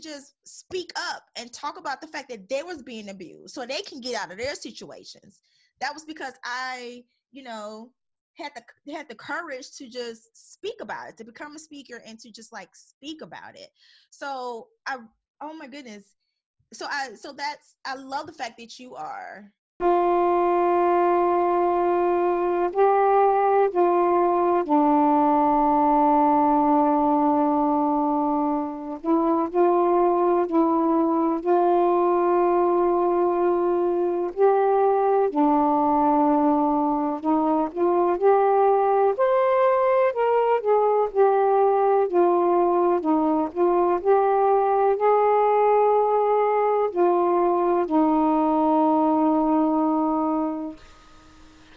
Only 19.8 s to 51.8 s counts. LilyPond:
\new Staff \with { instrumentName = "saxophone" } { \time 4/4 \tempo 4 = 62 f'2. g'4 | f'4 d'2.~ | d'4. e'8 f'4 e'4 | f'2. g'4 |
d'2 dis'8 f'8 g'4 | c''4 ais'8 gis'8 g'4 f'4 | dis'8 f'8 g'4 gis'2 | f'4 dis'2. | }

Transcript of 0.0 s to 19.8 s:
just speak up and talk about the fact that they was being abused so they can get out of their situations. That was because I, you know, had the had the courage to just speak about it, to become a speaker and to just like speak about it. So I oh my goodness. So I so that's I love the fact that you are